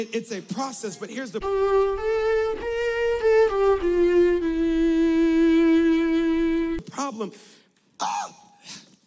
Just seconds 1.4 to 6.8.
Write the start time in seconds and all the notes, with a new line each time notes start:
1.42 G4
1.97 A4
2.61 A#4
3.20 A4
3.48 G4
3.81 F4
4.41 E4